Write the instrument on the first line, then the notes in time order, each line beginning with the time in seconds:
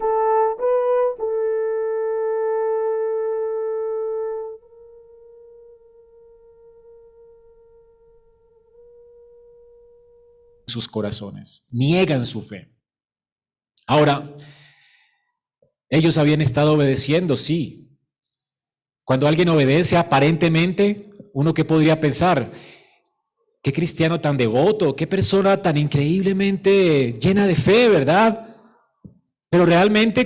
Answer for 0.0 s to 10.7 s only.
horn
0.00 A4
0.58 B4
1.18 A4
4.61 A#4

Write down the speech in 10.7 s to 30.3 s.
sus corazones, niegan su fe. Ahora, ellos habían estado obedeciendo, sí. Cuando alguien obedece aparentemente, uno que podría pensar, qué cristiano tan devoto, qué persona tan increíblemente llena de fe, ¿verdad? Pero realmente